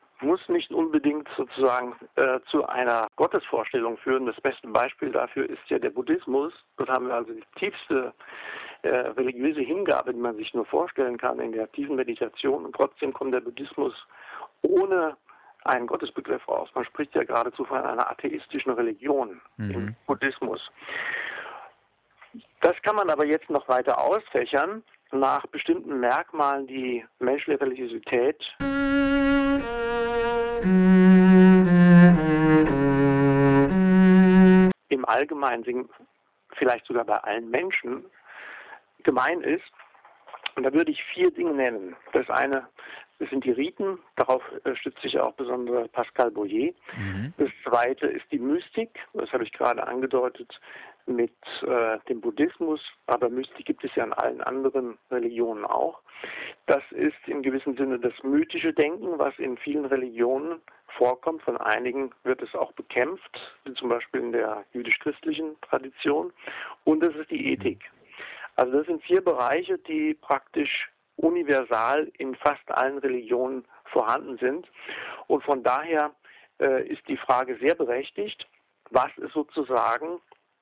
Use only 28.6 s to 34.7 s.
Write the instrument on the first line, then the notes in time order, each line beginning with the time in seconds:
cello
28.60 C#4
29.60 A#3
30.63 F#3
31.65 F3
32.14 D#3
32.69 C#3
33.69 F#3